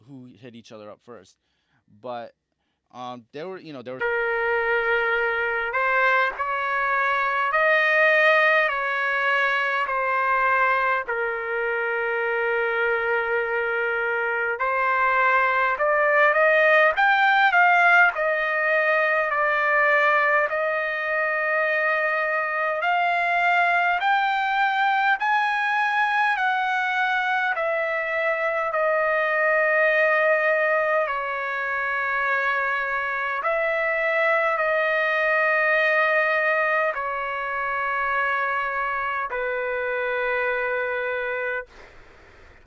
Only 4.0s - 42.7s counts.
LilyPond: \new Staff \with { instrumentName = "trumpet" } { \time 4/4 \tempo 4 = 51 ais'4. c''8 cis''4 dis''4 | cis''4 c''4 ais'2~ | ais'4 c''4 d''8 dis''8 g''8 f''8 | dis''4 d''4 dis''2 |
f''4 g''4 gis''4 fis''4 | e''4 dis''2 cis''4~ | cis''4 e''4 dis''2 | cis''2 b'2 | }